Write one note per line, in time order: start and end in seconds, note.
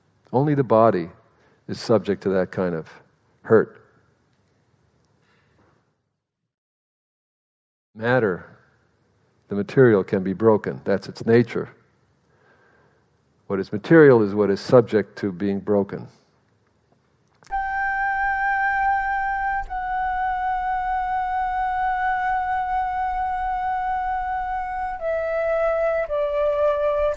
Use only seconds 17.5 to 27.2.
17.50 19.64 G5
19.67 25.00 F#5
25.00 26.07 E5
26.08 27.15 D5